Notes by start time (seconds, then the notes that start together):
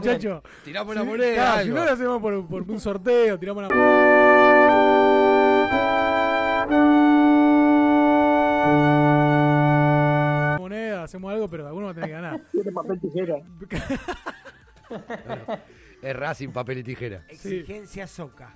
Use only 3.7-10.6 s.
3.70 B3 D4 F#4 D5
4.68 G4 G5
5.68 C#4 E4 A4
6.67 D4 F#5
8.63 D3